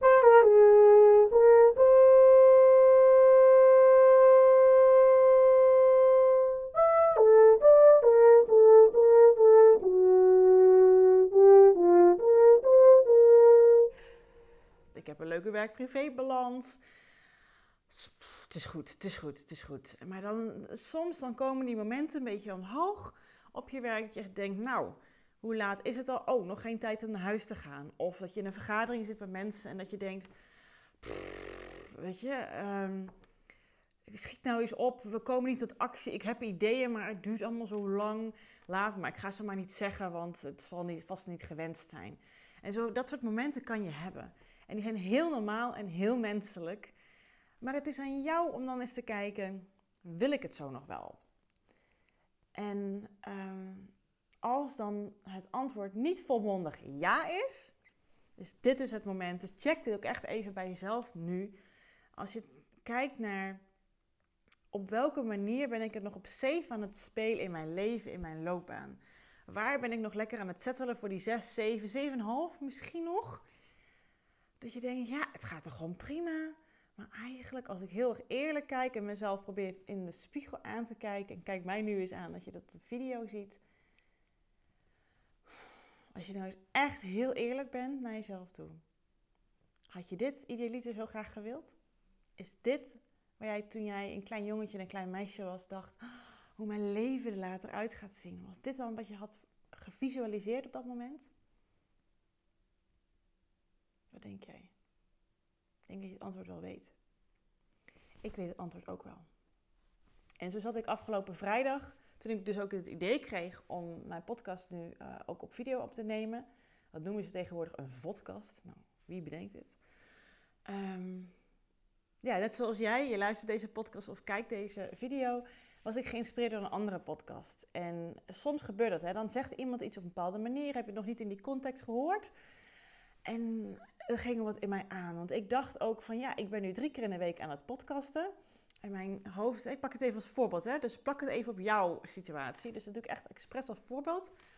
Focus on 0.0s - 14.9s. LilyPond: \new Staff \with { instrumentName = "horn" } { \time 4/4 \tempo 4 = 138 c''8 ais'8 gis'2 ais'4 | c''1~ | c''1~ | c''2.~ c''8 e''8~ |
e''8 a'4 d''4 ais'4 a'8~ | a'8 ais'4 a'4 fis'4.~ | fis'2 g'4 f'4 | ais'4 c''4 ais'2 | }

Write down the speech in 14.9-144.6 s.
Ik heb een leuke werk-privé-balans. Het is goed, het is goed, het is goed. Maar dan, soms dan komen die momenten een beetje omhoog op je werk. Dat je denkt, nou, hoe laat is het al? Oh, nog geen tijd om naar huis te gaan. Of dat je in een vergadering zit met mensen en dat je denkt, weet je, um, schiet nou eens op. We komen niet tot actie. Ik heb ideeën, maar het duurt allemaal zo lang. Laat maar, ik ga ze maar niet zeggen, want het zal niet, vast niet gewenst zijn. En zo, dat soort momenten kan je hebben. En die zijn heel normaal en heel menselijk. Maar het is aan jou om dan eens te kijken, wil ik het zo nog wel? En ehm, als dan het antwoord niet volmondig ja is, dus dit is het moment, dus check dit ook echt even bij jezelf nu. Als je kijkt naar op welke manier ben ik het nog op safe aan het spelen in mijn leven, in mijn loopbaan? Waar ben ik nog lekker aan het settelen voor die 6, 7, 7,5 misschien nog? Dat je denkt, ja, het gaat toch gewoon prima. Maar eigenlijk, als ik heel erg eerlijk kijk en mezelf probeer in de spiegel aan te kijken. En kijk mij nu eens aan als je dat de video ziet. Als je nou eens echt heel eerlijk bent naar jezelf toe. Had je dit idealiter zo graag gewild? Is dit waar jij toen jij een klein jongetje en een klein meisje was, dacht... hoe mijn leven er later uit gaat zien? Was dit dan wat je had gevisualiseerd op dat moment? Wat denk jij? Denk dat je het antwoord wel weet. Ik weet het antwoord ook wel. En zo zat ik afgelopen vrijdag, toen ik dus ook het idee kreeg om mijn podcast nu uh, ook op video op te nemen. Dat noemen ze tegenwoordig een vodcast. Nou, wie bedenkt dit? Um, ja, net zoals jij, je luistert deze podcast of kijkt deze video, was ik geïnspireerd door een andere podcast. En soms gebeurt dat, hè? dan zegt iemand iets op een bepaalde manier, heb je het nog niet in die context gehoord. En er wat in mij aan. Want ik dacht ook van ja, ik ben nu drie keer in de week aan het podcasten. in mijn hoofd, ik pak het even als voorbeeld, hè? dus plak het even op jouw situatie. Dus ik echt expres als voorbeeld.